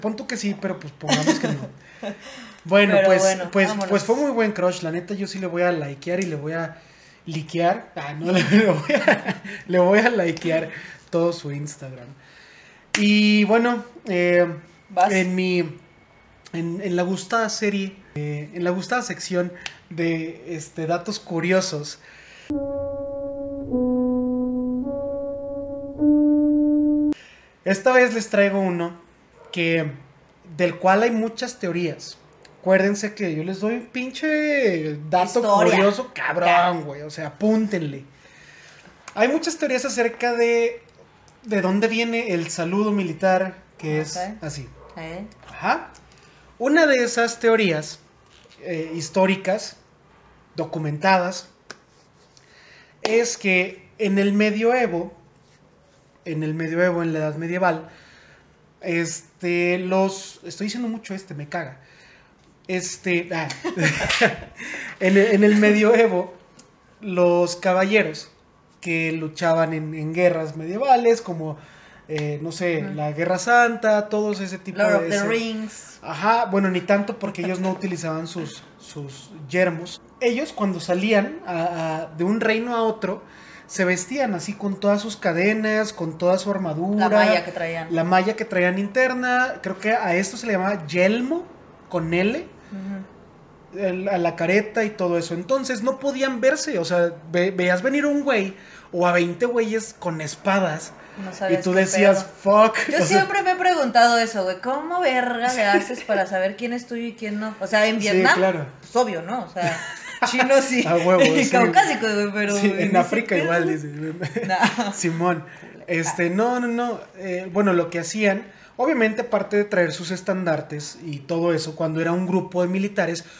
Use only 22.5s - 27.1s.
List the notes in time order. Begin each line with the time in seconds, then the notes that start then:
22.50 C#4
23.70 B3
24.81 C#4
25.98 D4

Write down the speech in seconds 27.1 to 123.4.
esta vez les traigo uno que del cual hay muchas teorías. Acuérdense que yo les doy un pinche dato Historia. curioso cabrón, güey. O sea, apúntenle. Hay muchas teorías acerca de de dónde viene el saludo militar, que es así. Ajá. Una de esas teorías eh, históricas, documentadas, es que en el medioevo, en el medioevo, en la edad medieval, este, los, estoy diciendo mucho este, me caga. Este, ah, en, el, en el medioevo, los caballeros que luchaban en, en guerras medievales, como, eh, no sé, la Guerra Santa, todos ese tipo Lord de... of the Rings. Ajá, bueno, ni tanto porque ellos no utilizaban sus, sus yermos. Ellos cuando salían a- a- de un reino a otro, se vestían así con todas sus cadenas, con toda su armadura. La malla que traían. la malla que traían interna. Creo que a esto se le llamaba yelmo, con L, el- a la careta y todo eso. Entonces no podían verse, o sea, ve- veías venir un güey o a 20 güeyes con espadas No y tú decías, pedo. fuck. Yo o sea, siempre me he preguntado eso, güey. ¿Cómo verga le haces para saber quién es tuyo y quién no? O sea, en Sí, Vietnam, claro. pues obvio, ¿no? O sea, Chino sí. A huevo, Y sí. Caucásico, pero. Sí, en África igual, dice. No. Simón. Este, no, no, no. eh, bueno, lo que hacían, obviamente, aparte de traer sus estandartes y todo eso, cuando era un grupo de militares,